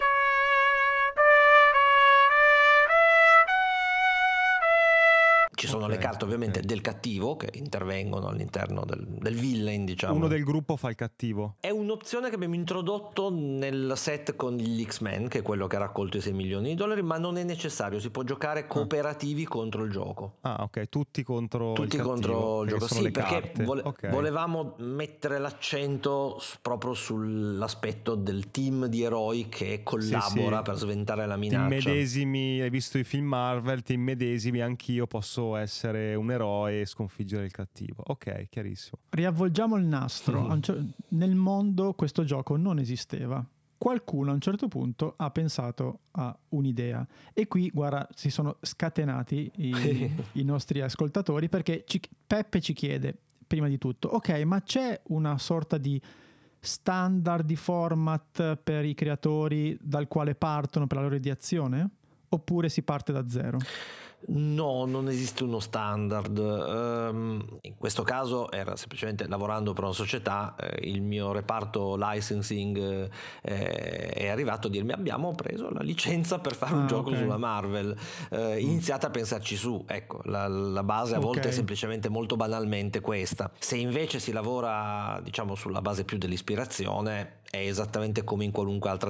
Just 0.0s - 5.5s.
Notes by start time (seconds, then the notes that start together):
0.00 C#5
1.17 D5
1.73 C#5
2.29 D5
2.88 E5
3.47 F#5
4.61 E5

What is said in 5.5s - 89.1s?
Ci sono okay. le carte ovviamente okay. del cattivo che intervengono all'interno del, del villain, diciamo. Uno del gruppo fa il cattivo. È un'opzione che abbiamo introdotto nel set con gli X-Men, che è quello che ha raccolto i 6 milioni di dollari, ma non è necessario necessario, si può giocare ah. cooperativi ah. contro il gioco. Ah, ok, tutti contro tutti il contro il gioco. Sì, perché vole- okay. volevamo mettere l'accento proprio sull'aspetto del team di eroi che collabora sì, sì. per sventare la minaccia. Ti medesimi, hai visto i film Marvel, ti medesimi, anch'io posso essere un eroe e sconfiggere il cattivo. Ok, chiarissimo. Riavvolgiamo il nastro. Mm. Nel mondo questo gioco non esisteva qualcuno a un certo punto ha pensato a un'idea e qui guarda si sono scatenati i, i nostri ascoltatori perché ci, Peppe ci chiede prima di tutto ok ma c'è una sorta di standard di format per i creatori dal quale partono per la loro ideazione oppure si parte da zero? No, non esiste uno standard. Um, in questo caso era semplicemente lavorando per una società, eh, il mio reparto licensing eh, è arrivato a dirmi abbiamo preso la licenza per fare ah, un gioco okay. sulla Marvel, eh, iniziate a pensarci su. Ecco, la, la base a volte okay. è semplicemente molto banalmente questa. Se invece si lavora diciamo sulla base più dell'ispirazione, è esattamente come in qualunque altra